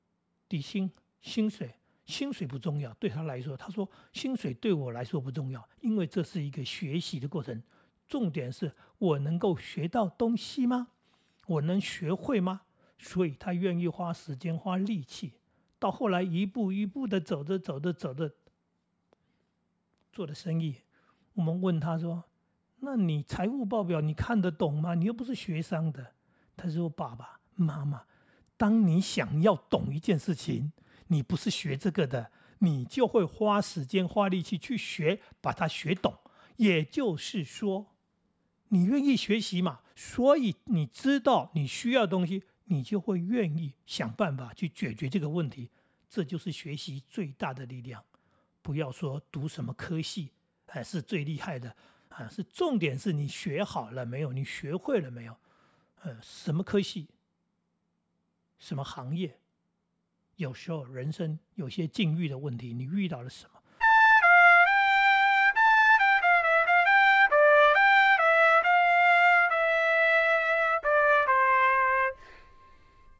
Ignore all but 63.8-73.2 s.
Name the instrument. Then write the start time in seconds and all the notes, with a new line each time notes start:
trumpet
63.80 A5
64.22 F5
64.66 G5
65.54 A5
65.99 G5
66.21 F5
66.43 E5
66.66 F5
66.85 G5
67.30 D5
67.74 G5
68.18 E5
68.63 F5
69.50 E5
70.83 D5
71.27 C5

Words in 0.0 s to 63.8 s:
底薪、薪水、薪水不重要，对他来说，他说薪水对我来说不重要，因为这是一个学习的过程。重点是我能够学到东西吗？我能学会吗？所以他愿意花时间、花力气。到后来，一步一步的走着走着走着，做的生意。我们问他说。那你财务报表你看得懂吗？你又不是学商的。他说：“爸爸妈妈，当你想要懂一件事情，你不是学这个的，你就会花时间花力气去学，把它学懂。也就是说，你愿意学习嘛？所以你知道你需要东西，你就会愿意想办法去解决这个问题。这就是学习最大的力量。不要说读什么科系还是最厉害的。”啊，是重点是你学好了没有？你学会了没有？呃，什么科系？什么行业？有时候人生有些境遇的问题，你遇到了什么？